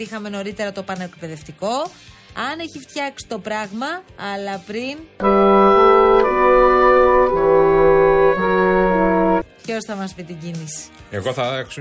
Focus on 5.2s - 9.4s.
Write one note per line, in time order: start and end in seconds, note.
5.20 5.73 G3
5.20 6.25 G4
5.20 8.37 B4
5.20 6.23 E5
5.74 6.27 A3
6.23 7.32 B3
6.23 7.28 F#4
6.23 7.28 D5
7.28 8.35 E3
7.28 8.34 G4
7.35 9.42 C#5
8.35 9.40 F#3
8.35 8.90 F#4
8.35 9.42 A#4
8.90 9.42 E4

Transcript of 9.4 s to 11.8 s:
ποιος θα μας πει την κίνηση; Εγώ θα έξω